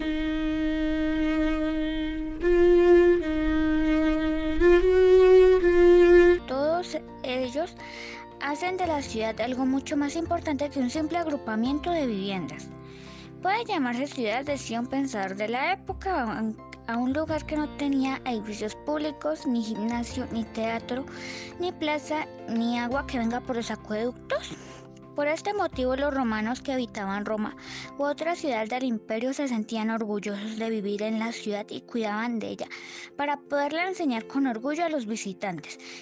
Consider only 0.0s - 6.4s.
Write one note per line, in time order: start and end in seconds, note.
0.00 2.38 D#4
2.42 3.20 F4
3.20 4.60 D#4
4.60 4.80 F4
4.80 5.60 F#4
5.60 6.39 F4